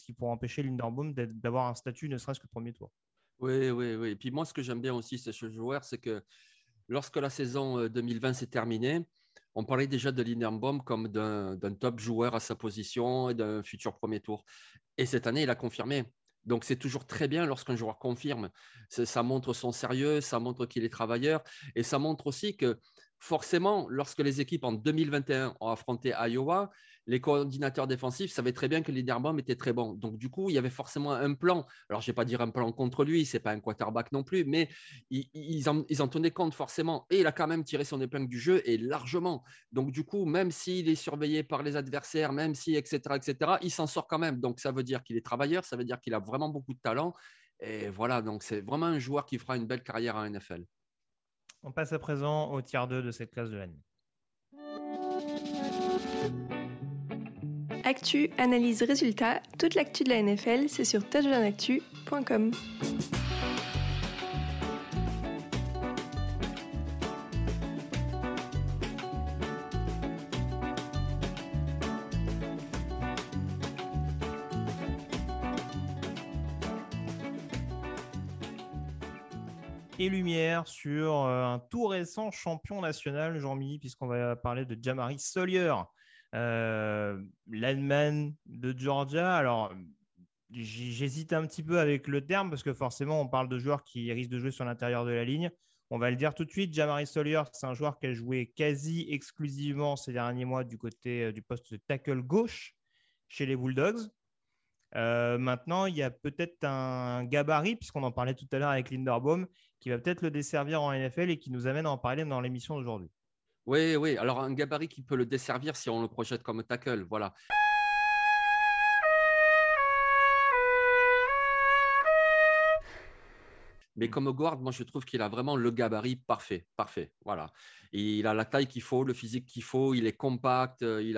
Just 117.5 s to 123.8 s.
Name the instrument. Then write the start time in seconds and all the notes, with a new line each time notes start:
trumpet
117.50 G#5
119.02 D#5
119.76 C#5
120.51 B4
121.27 C#5
122.04 D#5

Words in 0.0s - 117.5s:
ce qui pourrait empêcher Linderbaum d'avoir un statut, ne serait-ce que premier tour. Oui, oui, oui. Et puis moi, ce que j'aime bien aussi, c'est ce joueur, c'est que lorsque la saison 2020 euh, s'est terminée, on parlait déjà de Linderbaum comme d'un top joueur à sa position et d'un futur premier tour. Et cette année, il a confirmé. Donc c'est toujours très bien lorsqu'un joueur confirme. Ça montre son sérieux, ça montre qu'il est travailleur et ça montre aussi que forcément, lorsque les équipes en 2021 ont affronté Iowa, les coordinateurs défensifs savaient très bien que Linderbaum était très bon. Donc, du coup, il y avait forcément un plan. Alors, je ne vais pas dire un plan contre lui, c'est pas un quarterback non plus, mais ils, en, ils, en, tenaient compte forcément. Et il a quand même tiré son épingle du jeu et largement. Donc, du coup, même s'il est surveillé par les adversaires, même si, etc., etc., il s'en sort quand même. Donc, ça veut dire qu'il est travailleur, ça veut dire qu'il a vraiment beaucoup de talent. Et voilà, donc c'est vraiment un joueur qui fera une belle carrière en NFL. On passe à présent au tiers 2 de cette classe de l'année. Actu, analyse, résultat, toute l'actu de la NFL, c'est sur touchdownactu.com. et lumière sur euh, un tout récent champion national, Jean-Mi, puisqu'on va parler de Jamari Sawyer, euh, de Georgia. Alors, j'hésite un petit peu avec le terme parce que forcément, on parle de joueurs qui risquent de jouer sur l'intérieur de la ligne. On va le dire tout de suite, Jamari Sawyer, c'est un joueur qui a joué quasi exclusivement ces derniers mois du côté euh, du poste de tackle gauche chez les Bulldogs. Euh, maintenant, il y a peut-être un gabarit, puisqu'on en parlait tout à l'heure avec Linderbaum, qui va peut-être le desservir en NFL et qui nous amène à en parler dans l'émission d'aujourd'hui. Oui, oui. Alors, un gabarit qui peut le desservir si on le projette comme tackle, voilà.